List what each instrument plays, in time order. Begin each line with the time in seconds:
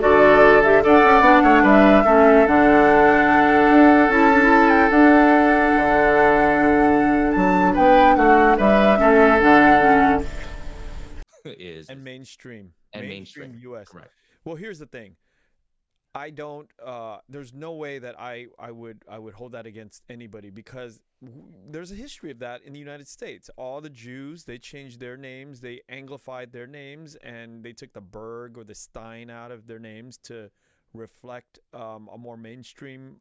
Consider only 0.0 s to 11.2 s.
0.00 bassoon D3, clarinet F#4, oboe A4, flute D5
0.62 clarinet G4, flute E5
0.81 bassoon D4, clarinet A4, oboe D5, flute F#5
1.04 bassoon C#4
1.20 bassoon B3, clarinet D4
1.43 bassoon A3, oboe C#5
1.62 bassoon G3, oboe B4, flute E5
2.04 bassoon A3, clarinet C#4, oboe A4
2.46 bassoon D3, clarinet D4, flute F#5
3.69 bassoon D4
4.08 bassoon C#4, clarinet E4, flute A5
4.33 clarinet D4
4.42 clarinet E4
4.69 flute G5
4.90 bassoon D4, clarinet D4, flute F#5
5.76 bassoon D3
7.31 bassoon F#3, flute A5
7.73 bassoon B3, oboe B4, flute G5
8.15 bassoon A3, oboe F#4, flute F#5
8.57 bassoon G3, oboe B4, flute E5
8.96 bassoon A3, clarinet C#4, oboe A4
9.39 bassoon D3, clarinet D4, flute F#5
9.79 clarinet C#4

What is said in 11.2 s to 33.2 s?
is and mainstream and mainstream, mainstream US. Correct. Well, here's the thing. I don't. Uh, there's no way that I, I would I would hold that against anybody because w- there's a history of that in the United States. All the Jews they changed their names, they anglified their names, and they took the Berg or the Stein out of their names to reflect um, a more mainstream.